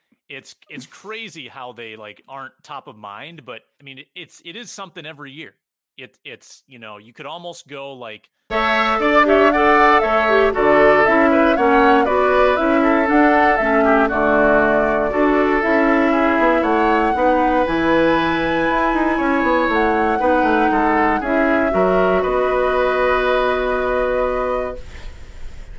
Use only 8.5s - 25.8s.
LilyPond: <<
  \new Staff \with { instrumentName = "flute" } { \time 4/4 \tempo 4 = 118 e''4 d''8 e''8 fis''4 e''4 | d''4 e''4 fis''4 d''4 | e''4 fis''4 e''4 d''4~ | d''2 e''2 |
fis''2 gis''2~ | gis''2 fis''2~ | fis''4 e''2 dis''4~ | dis''1 | }
  \new Staff \with { instrumentName = "oboe" } { \time 4/4 cis''4 d''8 cis''8 d''4 cis''4 | a'4. b'8 cis''4 b'4~ | b'8 a'2 g'8 fis'4~ | fis'4 a'2 gis'4 |
cis''4 b'2.~ | b'4 cis''2 b'4 | a'4 gis'4 ais'4 b'4~ | b'1 | }
  \new Staff \with { instrumentName = "clarinet" } { \time 4/4 a'4. g'8 a'4. g'8 | fis'4 e'4 cis'4 fis'4 | e'4 d'4 cis'4 a4~ | a4 fis'4 e'2~ |
e'4 dis'4 e'2~ | e'2. dis'4~ | dis'4 e'4 fis'2~ | fis'1 | }
  \new Staff \with { instrumentName = "bassoon" } { \time 4/4 a4 d'2 a4 | d4 cis'4 ais4 b4 | cis'4 d'4 a4 d4~ | d4 d'4 cis'4. b8 |
a4 b4 e2 | e'8 dis'8 cis'8 b8 a4 b8 a8 | gis4 cis'4 fis4 b4~ | b1 | }
>>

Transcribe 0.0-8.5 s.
it's it's crazy how they like aren't top of mind but i mean it's it is something every year it it's you know you could almost go like